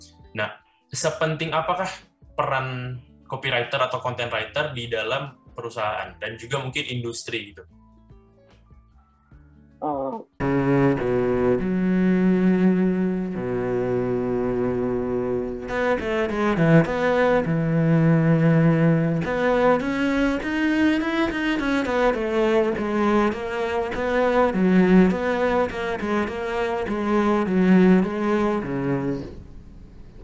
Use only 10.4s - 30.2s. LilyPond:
\new Staff \with { instrumentName = "cello" } { \time 4/4 \tempo 4 = 102 cis4 b,4 fis2~ | fis4 b,2.~ | b,4 b8 a8 gis8 e8 b4 | e2. b4 |
cis'4 dis'4 e'8 dis'8 cis'8 b8 | a4 gis4 ais4 b4 | fis4 b4 ais8 gis8 ais4 | gis4 fis4 gis4 cis4 | }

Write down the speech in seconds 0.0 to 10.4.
Nah, sepenting apakah peran copywriter atau content writer di dalam perusahaan dan juga mungkin industri gitu? uh,